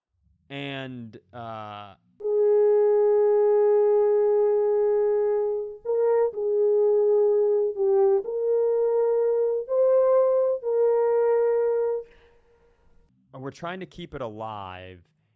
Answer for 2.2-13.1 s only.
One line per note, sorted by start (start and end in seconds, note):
2.20 5.80 G#4
5.84 6.32 A#4
6.33 7.75 G#4
7.75 8.23 G4
8.24 9.67 A#4
9.67 10.62 C5
10.62 12.06 A#4